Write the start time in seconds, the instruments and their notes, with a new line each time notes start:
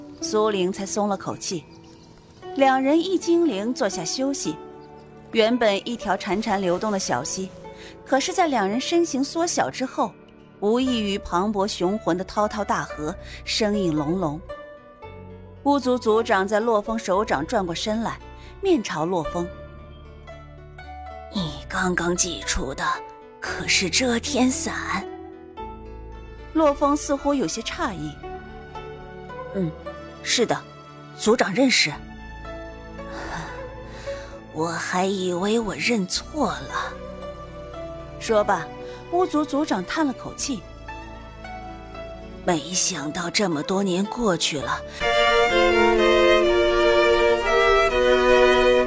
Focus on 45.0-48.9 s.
45.00 cello A#3, viola A#4, violin D5 F5
45.49 cello A3, viola F4, violin C5
45.71 violin A#4
45.97 violin C5 D#5
46.43 cello A#3, violin A#4 D5
47.40 viola G4, violin E5
47.88 cello B3, viola F#4, violin B4 D#5